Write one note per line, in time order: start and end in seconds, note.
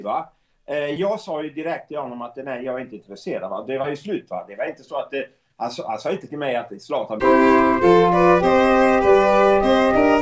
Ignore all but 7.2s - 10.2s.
7.20 7.82 C4
7.20 7.79 E4
7.20 7.80 G4
7.20 8.10 C5
7.79 8.42 F3
7.79 8.37 F4
7.79 8.11 A4
8.11 8.42 B4
8.11 8.41 D5
8.37 9.03 C4
8.37 10.19 G4
8.37 9.00 C5
8.37 9.03 D#5
9.00 9.62 G3
9.00 9.61 B4
9.00 9.59 D5
9.59 9.93 C4
9.59 9.93 C5
9.59 10.20 D#5
9.94 10.22 D4
9.94 10.22 A#4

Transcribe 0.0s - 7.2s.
Va? Eh, jag sa ju direkt till honom att nej, jag är inte intresserad. Va? Det var ju slut. Va? Det var inte så att det, han, sa, han sa inte till mig att Zlatan